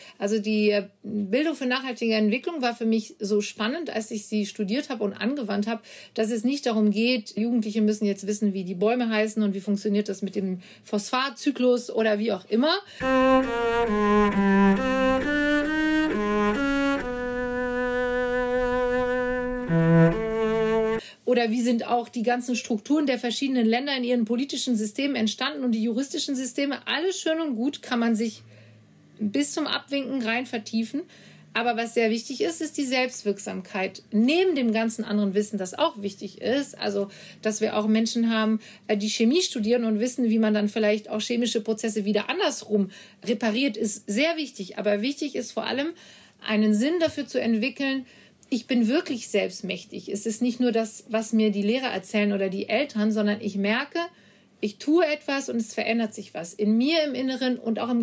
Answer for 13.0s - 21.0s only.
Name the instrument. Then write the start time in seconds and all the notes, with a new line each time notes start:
cello
13.01 C4
13.44 A#3
13.87 G#3
14.33 G3
14.77 C4
15.23 D4
15.65 D#4
16.13 G#3
16.55 C#4
17.00 B3
19.68 E3
20.12 A3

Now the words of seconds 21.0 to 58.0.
Oder wie sind auch die ganzen Strukturen der verschiedenen Länder in ihren politischen Systemen entstanden und die juristischen Systeme. Alles schön und gut kann man sich bis zum Abwinken rein vertiefen. Aber was sehr wichtig ist, ist die Selbstwirksamkeit. Neben dem ganzen anderen Wissen, das auch wichtig ist, also dass wir auch Menschen haben, äh, die Chemie studieren und wissen, wie man dann vielleicht auch chemische Prozesse wieder andersrum repariert, ist sehr wichtig. Aber wichtig ist vor allem, einen Sinn dafür zu entwickeln, ich bin wirklich selbstmächtig. Es ist nicht nur das, was mir die Lehrer erzählen oder die Eltern, sondern ich merke, ich tue etwas und es verändert sich was in mir im Inneren und auch im